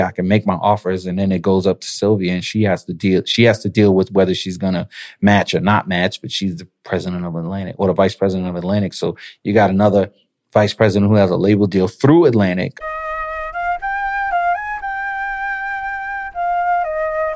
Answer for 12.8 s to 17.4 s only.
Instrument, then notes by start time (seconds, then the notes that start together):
flute
12.80 D#5
13.52 F5
13.81 G5
14.31 F5
14.54 G#5
14.81 G5
16.33 F5
16.83 D#5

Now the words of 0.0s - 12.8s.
I can make my offers and then it goes up to Sylvia and she has to deal, she has to deal with whether she's going to match or not match, but she's the president of Atlantic or the vice president of Atlantic. So you got another vice president who has a label deal through Atlantic.